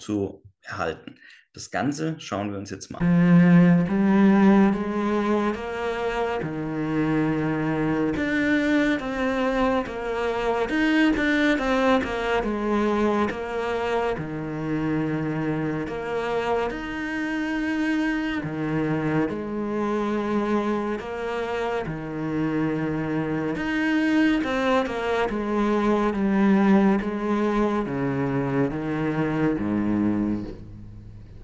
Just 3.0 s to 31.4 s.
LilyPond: \new Staff \with { instrumentName = "cello" } { \time 4/4 \tempo 4 = 70 f4 g4 gis4 ais4 | dis2 d'4 c'4 | ais4 dis'8 d'8 c'8 ais8 gis4 | ais4 dis2 ais4 |
dis'2 dis4 gis4~ | gis4 ais4 dis2 | dis'4 c'8 ais8 gis4 g4 | gis4 cis4 dis4 gis,4 | }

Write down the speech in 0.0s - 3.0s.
zu erhalten. Das Ganze schauen wir uns jetzt mal